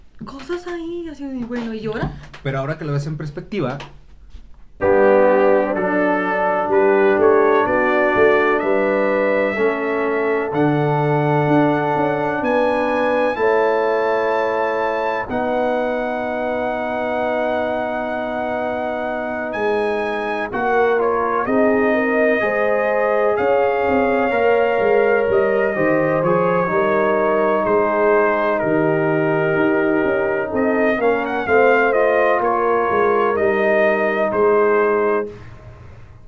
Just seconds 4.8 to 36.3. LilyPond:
<<
  \new Staff \with { instrumentName = "trumpet" } { \time 4/4 \tempo 4 = 63 g'4 a'4 b'8 cis''8 d''4 | e''2 fis''2 | gis''4 a''2 fis''4~ | fis''2.~ fis''8 gis''8~ |
gis''8 fis''8 cis''8 dis''2 f''8~ | f''4. dis''4 cis''4. | c''4 ais'2 dis''8 f''16 fis''16 | f''8 dis''8 cis''4 dis''4 c''4 | }
  \new Staff \with { instrumentName = "horn" } { \time 4/4 d'2 g'4 fis'4 | b'4 a'2. | b'4 cis''2 b'4~ | b'1~ |
b'8 ais'4 gis'8 ais'8 c''4 cis''8~ | cis''2 c''4 ais'4 | gis'4 g'2 a'8 ais'8 | c''4 ais'2 gis'4 | }
  \new Staff \with { instrumentName = "trombone" } { \time 4/4 b4 d'2.~ | d'4 cis'4 d'2~ | d'4 e'2 dis'4~ | dis'1~ |
dis'8 fis'8 f'8 dis'4 gis'4.~ | gis'8 ais'4. g'8 gis'8 dis'4~ | dis'2.~ dis'8 cis'8 | c'8 f'4. dis'2 | }
  \new Staff \with { instrumentName = "tuba" } { \time 4/4 g4 fis4 g8 a8 b8 a8 | g4 a4 d4 d'8 cis'8 | b4 a2 b4~ | b2.~ b8 gis8~ |
gis8 ais4 c'4 gis4 cis'8 | c'8 ais8 gis8 g8 dis8 f8 g4 | gis4 dis4 dis'8 cis'8 c'8 ais8 | a4 ais8 gis8 g4 gis4 | }
>>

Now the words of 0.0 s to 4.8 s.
cosas ahí, así, bueno, ¿y ahora? Pero ahora que lo ves en perspectiva,